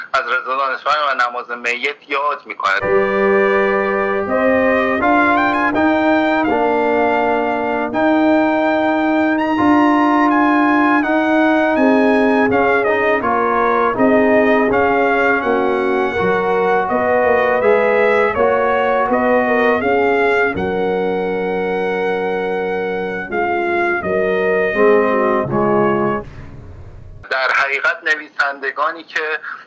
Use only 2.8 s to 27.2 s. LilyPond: <<
  \new Staff \with { instrumentName = "trumpet" } { \time 4/4 \tempo 4 = 82 d''2 dis''4 f''8 g''16 gis''16 | g''4 f''2 g''4~ | g''4 ais''4~ ais''16 gis''4 fis''8.~ | fis''16 gis''4 f''8 dis''8 cis''4 dis''8.~ |
dis''16 f''4 fis''2 dis''8.~ | dis''16 e''4 cis''4 dis''4 f''8.~ | f''16 fis''2.~ fis''8. | f''4 dis''2 cis''4 | }
  \new Staff \with { instrumentName = "horn" } { \time 4/4 b'2 c''4 ais'4~ | ais'1~ | ais'1~ | ais'16 gis'2 ais'4 gis'8.~ |
gis'4~ gis'16 fis'4 ais'4 b'8.~ | b'4~ b'16 cis''4 b'8 ais'8 gis'8.~ | gis'16 ais'2.~ ais'8. | f'4 ais'4 gis'8 fis'8 f'4 | }
  \new Staff \with { instrumentName = "trombone" } { \time 4/4 g'2. f'4 | dis'4 d'2 dis'4~ | dis'4~ dis'16 f'2 dis'8.~ | dis'4~ dis'16 cis'8 dis'8 f'4 dis'8.~ |
dis'16 cis'2 fis'4.~ fis'16~ | fis'16 gis'4 fis'2 cis'8.~ | cis'1~ | cis'2 c'4 gis4 | }
  \new Staff \with { instrumentName = "tuba" } { \time 4/4 g2 c'4 d'4 | dis'4 ais2 dis'4~ | dis'4~ dis'16 d'2 dis'8.~ | dis'16 c'4 cis'4 ais4 c'8.~ |
c'16 cis'4 ais4 fis4 b8 ais16~ | ais16 gis4 ais4 b4 cis'8.~ | cis'16 fis2.~ fis8. | gis4 fis4 gis4 cis4 | }
>>